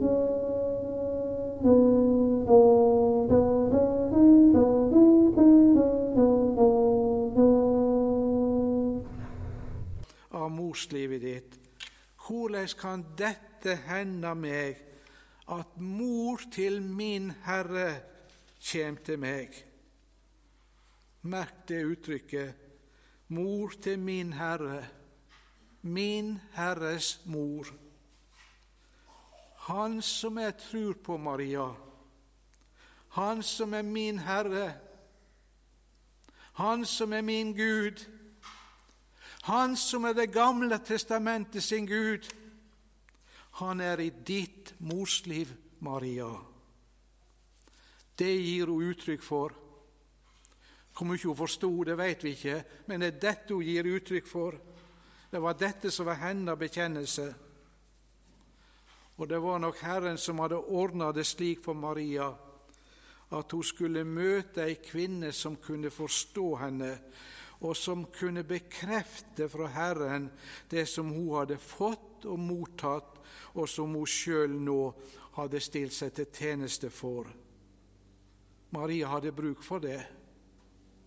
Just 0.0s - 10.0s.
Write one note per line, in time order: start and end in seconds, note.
0.00 1.63 C#4
1.63 2.45 B3
2.46 3.28 A#3
3.29 3.70 B3
3.71 4.11 C#4
4.11 4.52 D#4
4.54 4.91 B3
4.91 5.32 E4
5.36 5.74 D#4
5.74 6.15 C#4
6.15 6.56 B3
6.56 7.35 A#3
7.35 9.00 B3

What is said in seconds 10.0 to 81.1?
av morslivet ditt. Hvordan kan dette hende meg, at mor til min Herre kjem til meg? Merk det uttrykket mor til min Herre, min Herres mor. Han som jeg tror på, Maria, han som er min Herre, han som er min Gud, han som er Det gamle testamentet sin Gud, han er i ditt morsliv, Maria. Det gir hun uttrykk for hvor mye hun forsto, det vet vi ikke, men det er dette hun gir uttrykk for. Det var dette som var hennes bekjennelse. Og det var nok Herren som hadde ordna det slik for Maria at hun skulle møte ei kvinne som kunne forstå henne, og som kunne bekrefte fra Herren det som hun hadde fått og mottatt, og som hun sjøl nå hadde stilt seg til tjeneste for. Maria hadde bruk for det